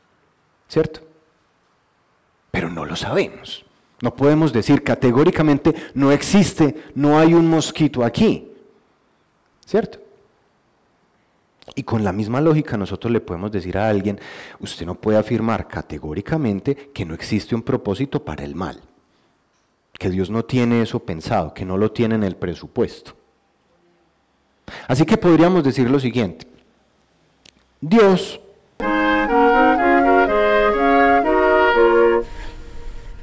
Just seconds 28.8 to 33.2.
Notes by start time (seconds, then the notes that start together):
28.80 G#3 D#4 C5 G#5
29.27 A#3 C#4 A#4 F#5
29.52 C4 D#4
29.77 C#4 F4 G#4 F5
30.02 F#4 A#4
30.25 G#3 G#4 C5 D#5
30.71 C#4 C#5
30.78 F5
31.22 D#4 F#4 A#4 D#5
31.73 A#3 F4 C#5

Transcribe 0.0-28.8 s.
¿Cierto? Pero no lo sabemos. No podemos decir categóricamente, no existe, no hay un mosquito aquí. ¿Cierto? Y con la misma lógica nosotros le podemos decir a alguien, usted no puede afirmar categóricamente que no existe un propósito para el mal, que Dios no tiene eso pensado, que no lo tiene en el presupuesto. Así que podríamos decir lo siguiente, Dios